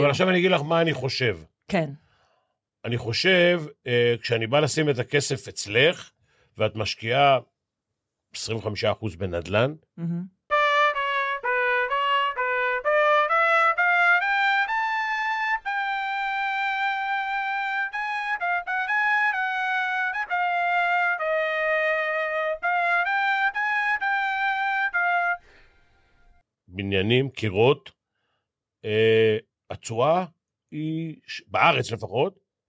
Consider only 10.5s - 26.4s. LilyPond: \new Staff \with { instrumentName = "trumpet" } { \time 4/4 \tempo 4 = 129 d''4 cis''4 b'4 cis''4 | b'4 d''4 e''4 f''4 | g''4 a''2 g''4~ | g''1 |
gis''4 f''8 fis''8 gis''4 fis''4~ | fis''8. gis''16 f''2 dis''4~ | dis''2 f''4 g''4 | gis''4 g''2 f''4 | }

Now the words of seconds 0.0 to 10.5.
אבל עכשיו אני אגיד לך מה אני חושב. כן, אני חושב, אה, כשאני בא לשים את הכסף אצלך, ואת משקיעה 25% בנדל"ן, מהמם.